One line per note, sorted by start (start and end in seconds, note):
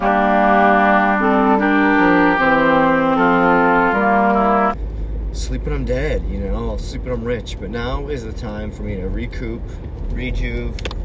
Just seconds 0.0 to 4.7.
0.00 1.97 G3
0.00 1.17 A#3
0.00 1.57 D4
0.00 1.19 G4
1.18 1.58 C4
1.18 1.59 A4
1.58 2.37 D4
1.58 3.17 G4
1.58 2.38 A#4
1.98 2.37 F3
2.38 3.17 E3
2.38 3.96 C4
2.38 3.16 C5
3.16 3.92 F3
3.16 4.33 F4
3.16 3.93 A4
3.92 4.71 G3
3.92 4.74 A#3
3.92 4.72 A#4
4.33 4.73 E4